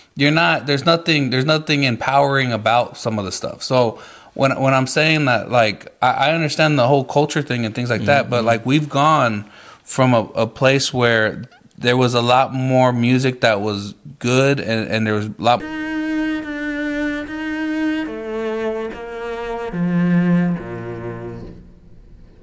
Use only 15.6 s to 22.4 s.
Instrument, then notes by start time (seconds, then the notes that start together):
cello
15.60 D#4
16.43 D4
17.27 D#4
18.06 A3
18.93 A#3
19.72 F3
20.58 A#2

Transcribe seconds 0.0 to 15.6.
you're not there's nothing there's nothing empowering about some of the stuff so when when i'm saying that like i, I understand the whole culture thing and things like that but mm-hmm. like we've gone from a, a place where there was a lot more music that was good and, and there was a lot